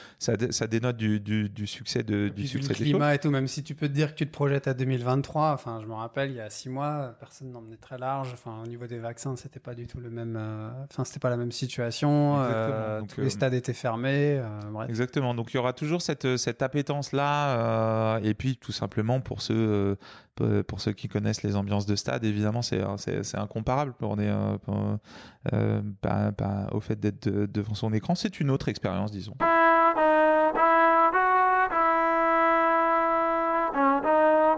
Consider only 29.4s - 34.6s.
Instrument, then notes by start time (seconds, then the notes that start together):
trombone
29.40 E4
29.96 D#4
30.56 E4
31.12 F#4
31.70 E4
33.73 C#4
34.03 D#4